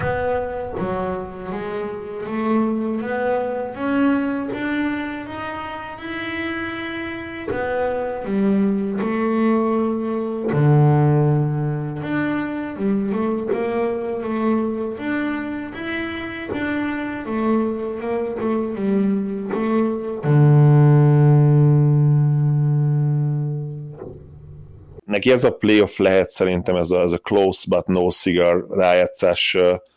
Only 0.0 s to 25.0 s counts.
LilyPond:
\new Staff \with { instrumentName = "double bass" } { \time 4/4 \tempo 4 = 80 b4 fis4 gis4 a4 | b4 cis'4 d'4 dis'4 | e'2 b4 g4 | a2 d2 |
d'4 g8 a8 ais4 a4 | d'4 e'4 d'4 a4 | ais8 a8 g4 a4 d4~ | d1 | }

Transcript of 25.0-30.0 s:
Neki ez a playoff lehet szerintem, ez a, ez a close but no cigar rájátszás,